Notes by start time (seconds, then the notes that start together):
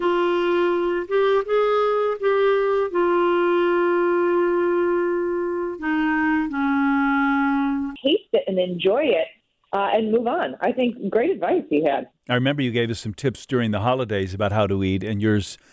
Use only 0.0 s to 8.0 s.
0.00 F4
1.07 G4
1.45 G#4
2.19 G4
2.90 F4
5.79 D#4
6.48 C#4